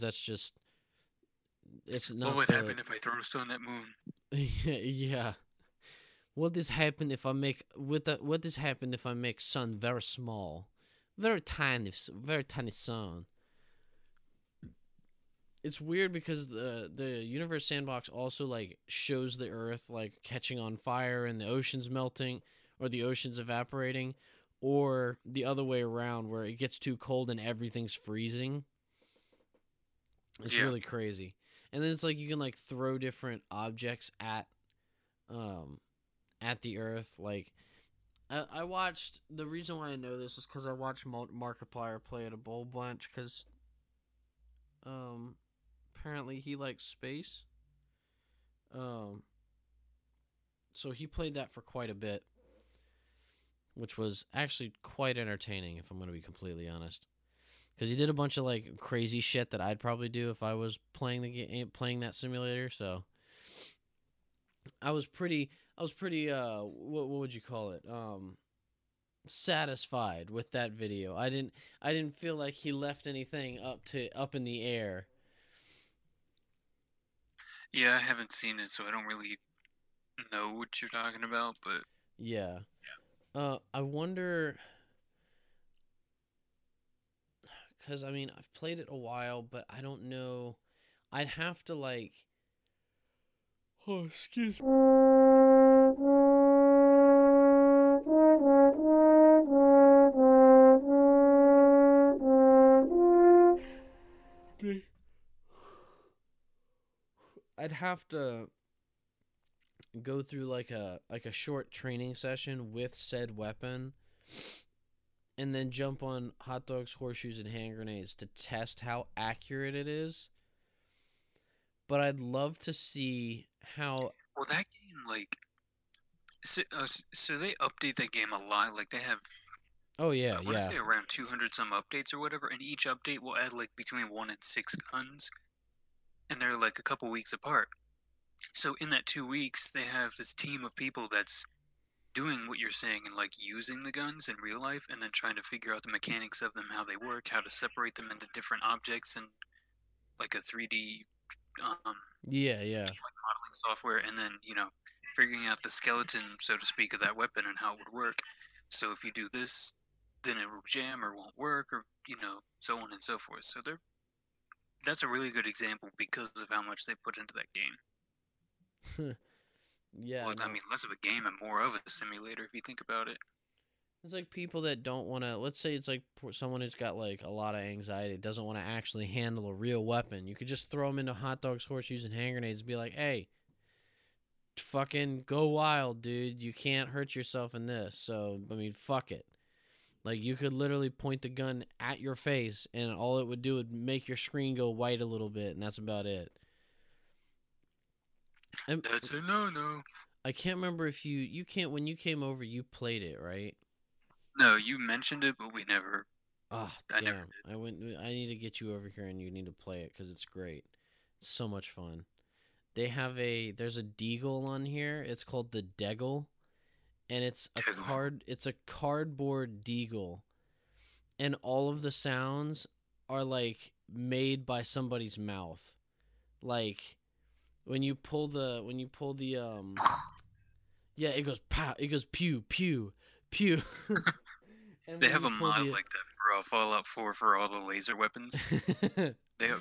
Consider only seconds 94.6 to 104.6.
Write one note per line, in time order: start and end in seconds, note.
94.60 95.95 C4
95.95 98.02 C#4
98.05 98.38 D#4
98.38 98.72 C#4
98.76 99.44 D#4
99.44 100.11 C#4
100.11 100.80 C4
100.80 102.18 C#4
102.18 102.87 C4
102.89 103.58 F4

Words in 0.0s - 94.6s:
that's just it's not what would the- happen if I throw a stone at moon? yeah what does happen if i make the, what does happen if i make sun very small very tiny very tiny sun it's weird because the the universe sandbox also like shows the earth like catching on fire and the oceans melting or the oceans evaporating or the other way around where it gets too cold and everything's freezing. It's Yeah. really crazy. And then it's like you can like throw different objects at um at the earth like I, watched the reason why I know this is because I watched Mar- Markiplier play at a bowl bunch because um apparently he likes space um so he played that for quite a bit which was actually quite entertaining if I'm going to be completely honest because he did a bunch of like crazy shit that I'd probably do if I was playing the game, playing that simulator. So I was pretty, I was pretty, uh, what what would you call it? Um, satisfied with that video. I didn't, I didn't feel like he left anything up to up in the air. Yeah, I haven't seen it, so I don't really know what you're talking about. But Yeah. Uh, I wonder. Because, I mean, I've played it a while, but I don't know. I'd have to, like. Oh, excuse